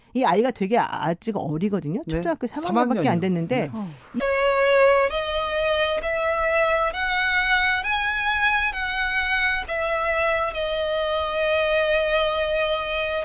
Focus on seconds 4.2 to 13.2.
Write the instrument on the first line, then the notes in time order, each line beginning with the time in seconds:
violin
4.20 C#5
5.09 D#5
6.02 E5
6.93 F#5
7.83 G#5
8.72 F#5
9.68 E5
10.53 D#5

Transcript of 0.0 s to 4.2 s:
이 아이가 되게 아직 어리거든요. 네. 초등학교 네. 3학년밖에 안 됐는데 네.